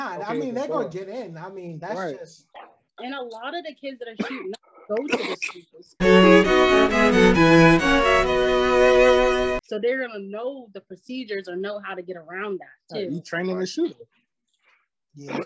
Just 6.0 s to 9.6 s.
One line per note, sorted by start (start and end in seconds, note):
6.00 6.43 F#3
6.00 6.22 F#4
6.00 6.22 A4
6.00 6.43 C#5
6.22 6.45 E4
6.22 6.44 G#4
6.43 6.69 B3
6.43 6.68 D#4
6.43 6.89 F#4
6.43 6.89 D#5
6.68 6.89 A3
6.68 6.90 C#4
6.89 7.11 G#3
6.89 7.36 B3
6.89 7.13 G#4
6.89 7.11 E5
7.11 7.34 F#3
7.11 7.34 A4
7.11 7.34 F#5
7.34 7.79 E3
7.34 7.81 E4
7.34 7.79 B4
7.34 7.78 G#5
7.78 8.22 A#3
7.78 8.02 C#4
7.78 8.25 C#5
7.78 8.01 F#5
8.02 9.59 F#4
8.02 8.25 E5
8.22 9.58 B3
8.22 9.59 B4
8.22 9.59 D#5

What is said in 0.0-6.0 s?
Nah, I mean they're go. gonna get in. I mean that's Right. just And a lot of the kids that are shooting go to the schools.